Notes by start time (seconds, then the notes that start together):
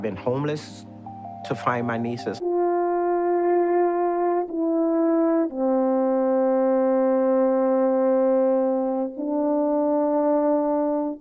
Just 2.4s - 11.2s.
2.40 F4
4.48 E4
5.49 C4
9.17 D4